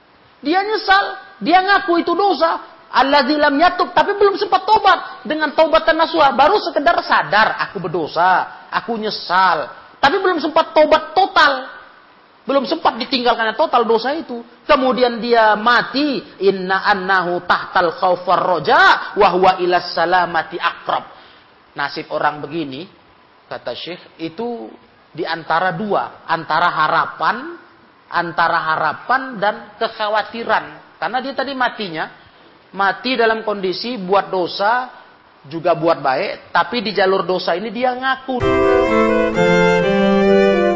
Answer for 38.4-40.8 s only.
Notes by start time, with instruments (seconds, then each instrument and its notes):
38.40 double bass C4, horn E4, clarinet G4, violin C5
38.62 double bass B3
38.86 double bass A3, clarinet A4
39.08 clarinet B4
39.33 double bass F3, horn A4, clarinet C5, violin F5
39.82 double bass G3, horn G4, violin D5
40.26 clarinet B4
40.53 horn F4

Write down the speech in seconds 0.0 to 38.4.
Dia nyesal, dia ngaku itu dosa. Allah lam yatub, tapi belum sempat tobat. Dengan dan nasuha, baru sekedar sadar, aku berdosa, aku nyesal. Tapi belum sempat tobat total. Belum sempat ditinggalkannya total dosa itu. Kemudian dia mati. Inna annahu tahtal khawfar roja. Wahwa ilas salamati akrab. Nasib orang begini. Kata Syekh. Itu di antara dua. Antara harapan. Antara harapan dan kekhawatiran. Karena dia tadi matinya. Mati dalam kondisi buat dosa. Juga buat baik. Tapi di jalur dosa ini dia ngaku.